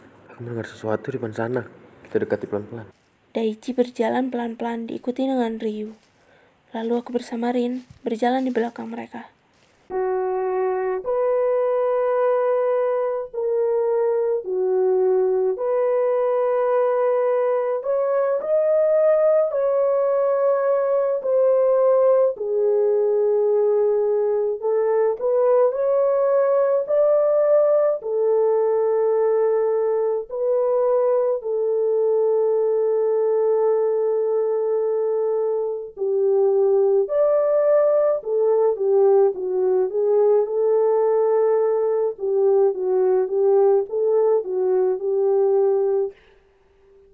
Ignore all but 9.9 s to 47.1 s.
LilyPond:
\new Staff \with { instrumentName = "horn" } { \time 4/4 \tempo 4 = 53 fis'4 b'2 ais'4 | fis'4 b'2 cis''8 dis''8~ | dis''8 cis''4. c''4 gis'4~ | gis'4 a'8 b'8 cis''4 d''4 |
a'2 b'4 a'4~ | a'2. g'4 | d''4 a'8 g'8 fis'8 gis'8 a'4~ | a'8 g'8 fis'8 g'8 a'8 fis'8 g'4 | }